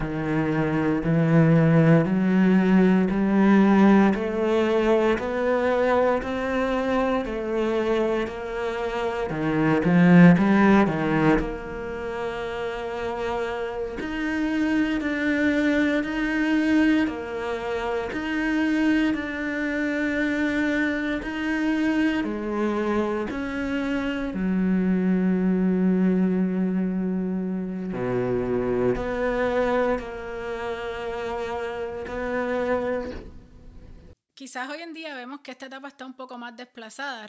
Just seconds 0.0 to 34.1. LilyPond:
\new Staff \with { instrumentName = "cello" } { \time 4/4 \tempo 4 = 58 dis4 e4 fis4 g4 | a4 b4 c'4 a4 | ais4 dis8 f8 g8 dis8 ais4~ | ais4. dis'4 d'4 dis'8~ |
dis'8 ais4 dis'4 d'4.~ | d'8 dis'4 gis4 cis'4 fis8~ | fis2. b,4 | b4 ais2 b4 | }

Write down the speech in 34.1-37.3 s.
quizás hoy en día vemos que esta etapa está un poco más desplazada.